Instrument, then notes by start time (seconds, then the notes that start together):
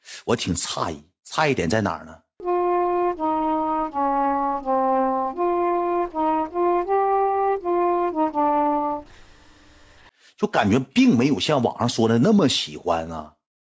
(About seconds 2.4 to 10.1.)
saxophone
2.40 F4
3.15 D#4
3.88 C#4
4.61 C4
5.33 F4
6.11 D#4
6.50 F4
6.84 G4
7.60 F4
8.11 D#4
8.30 D4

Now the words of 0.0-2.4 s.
我挺诧异，诧异点在哪儿呢？